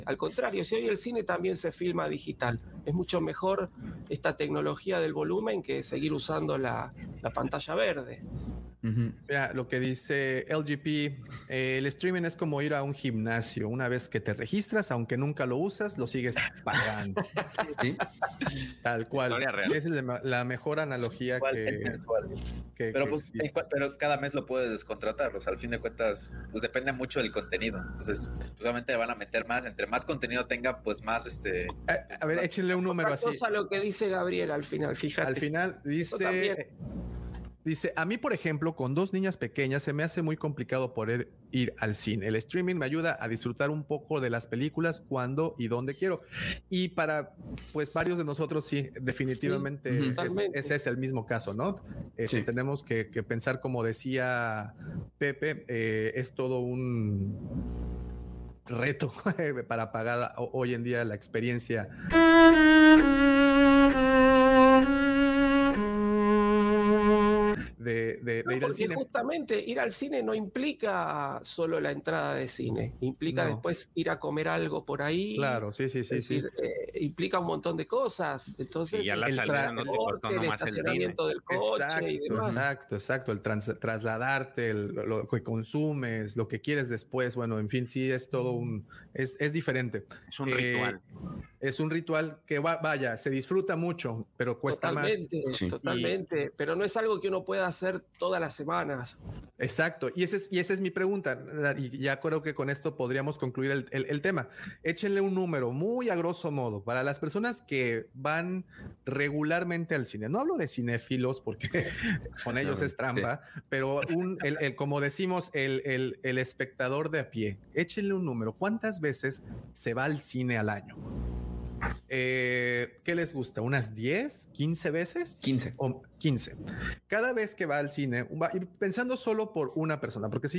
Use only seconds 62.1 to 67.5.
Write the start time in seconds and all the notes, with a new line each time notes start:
62.12 E4
62.53 D#4
63.00 C#4
63.92 C4
64.82 C#4
65.74 G#3